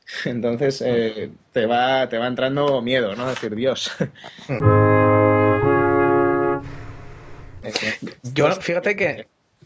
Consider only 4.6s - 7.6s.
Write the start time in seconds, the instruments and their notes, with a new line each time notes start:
4.60 tuba G#2, trombone C4, horn D#4, trumpet G#4
5.61 tuba C#3, trombone C#4, horn F4